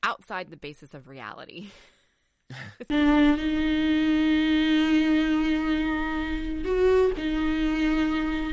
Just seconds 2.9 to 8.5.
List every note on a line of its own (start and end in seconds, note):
2.90 3.37 D4
3.37 6.64 D#4
6.64 7.11 F#4
7.17 8.53 D#4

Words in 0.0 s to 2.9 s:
outside the basis of reality. Is